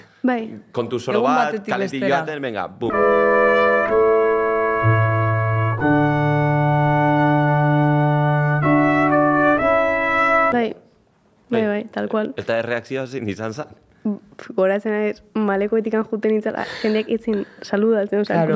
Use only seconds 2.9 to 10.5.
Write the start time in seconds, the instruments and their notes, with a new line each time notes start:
2.90 tuba G#3, trombone E4, horn B4, trumpet D5
3.86 tuba A3, horn A4, trumpet C#5
4.82 tuba A2
5.79 tuba D3, trombone D4, trumpet F#5
8.61 tuba D4, trombone F#4, trumpet E5
9.10 trumpet D5
9.57 tuba C#4, trombone E4, trumpet E5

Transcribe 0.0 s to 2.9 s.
Bai, kontu zoro bat, kaletik joaten, venga, bum.